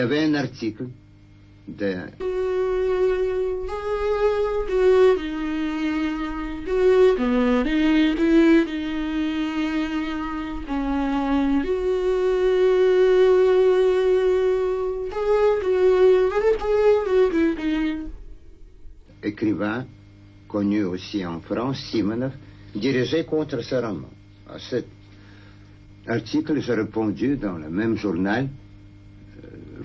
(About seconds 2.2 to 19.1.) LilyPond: \new Staff \with { instrumentName = "viola" } { \time 4/4 \tempo 4 = 121 fis'2. gis'4~ | gis'4 fis'4 dis'2~ | dis'4 fis'4 b4 dis'4 | e'4 dis'2.~ |
dis'4 cis'2 fis'4~ | fis'1~ | fis'2 gis'4 fis'4~ | fis'8 gis'16 a'16 gis'4 fis'8 e'8 dis'4 | }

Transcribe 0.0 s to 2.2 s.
avait un article d'un